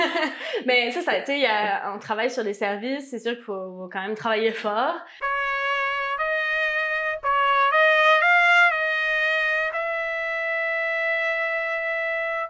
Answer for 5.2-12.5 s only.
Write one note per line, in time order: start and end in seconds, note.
5.21 6.17 C#5
6.17 7.18 D#5
7.23 7.71 C#5
7.71 8.21 D#5
8.21 8.70 F5
8.70 9.71 D#5
9.72 12.49 E5